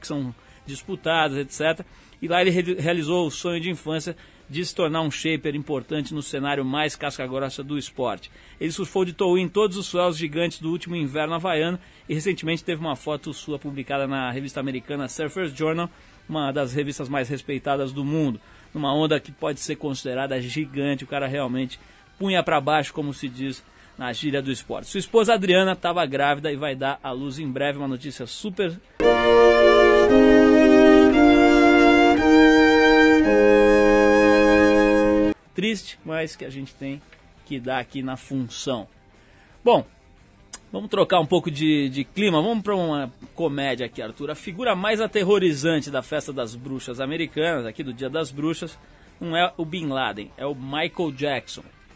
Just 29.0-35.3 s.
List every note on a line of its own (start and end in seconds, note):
29.00 30.07 A#3
29.00 30.07 F4
29.00 29.53 A#4
29.00 30.08 D5
29.57 30.60 G#4
30.07 31.13 C4
30.07 31.11 D#4
30.07 31.12 D#5
30.60 31.12 G4
31.11 32.16 A#3
31.11 32.18 D4
31.11 32.17 F4
31.11 32.16 F5
32.16 35.32 D#4
32.16 33.24 D#4
32.16 33.22 A#4
32.16 33.21 G5
33.24 35.32 G#3
33.24 35.32 C5
33.24 35.32 G#5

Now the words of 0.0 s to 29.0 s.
que são disputadas, etc. E lá ele re- realizou o sonho de infância de se tornar um shaper importante no cenário mais casca-grossa do esporte. Ele surfou de tow em todos os swells gigantes do último inverno havaiano e recentemente teve uma foto sua publicada na revista americana Surfers Journal, uma das revistas mais respeitadas do mundo. Numa onda que pode ser considerada gigante, o cara realmente punha para baixo, como se diz na gíria do esporte. Sua esposa Adriana estava grávida e vai dar à luz em breve uma notícia super